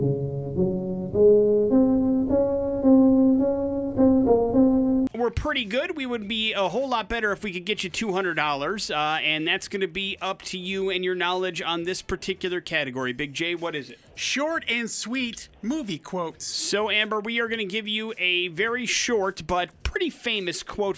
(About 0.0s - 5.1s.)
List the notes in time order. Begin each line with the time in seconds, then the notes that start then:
0.00 C#3
0.55 F#3
1.13 G#3
1.70 C4
2.29 C#4
2.82 C4
3.38 C#4
3.96 C4
4.26 A#3
4.53 C4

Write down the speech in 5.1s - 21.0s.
We're pretty good. We would be a whole lot better if we could get you $200, uh, and that's going to be up to you and your knowledge on this particular category. Big J, what is it? Short and sweet movie quotes. So, Amber, we are going to give you a very short but pretty famous quote